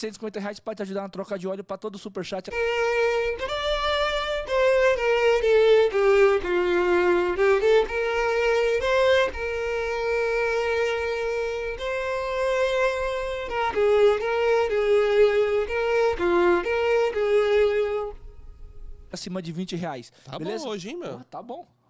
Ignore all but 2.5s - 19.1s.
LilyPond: \new Staff \with { instrumentName = "violin" } { \time 4/4 \tempo 4 = 123 ais'4.~ ais'16 c''16 d''2 | c''4 ais'4 a'4 g'4 | f'2 g'8 a'8 ais'4~ | ais'4 c''4 ais'2~ |
ais'2. c''4~ | c''2~ c''8 ais'8 gis'4 | ais'4 gis'2 ais'4 | f'4 ais'4 gis'2 | }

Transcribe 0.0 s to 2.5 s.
150 reais pra te ajudar na troca de óleo pra todo superchat